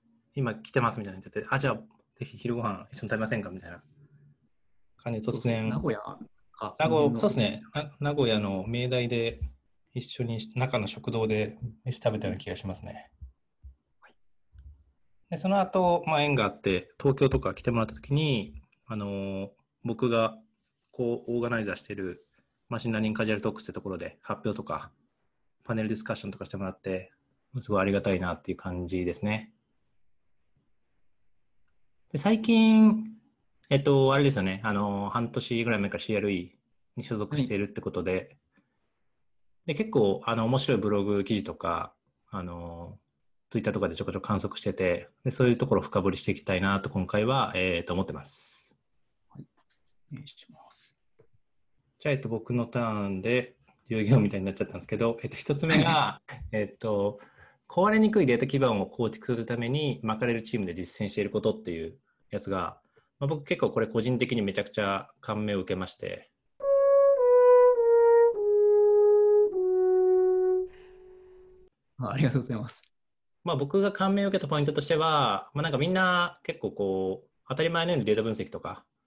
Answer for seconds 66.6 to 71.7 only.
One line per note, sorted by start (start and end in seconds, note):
66.60 67.16 C#5
67.16 67.75 B4
67.75 68.33 A#4
68.34 69.50 G#4
69.52 70.68 F#4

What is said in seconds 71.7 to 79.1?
あありがとうございます。まあ僕が感銘を受けたポイントとしては、まあなんかみんな結構こう、当たり前のようにデータ分析とか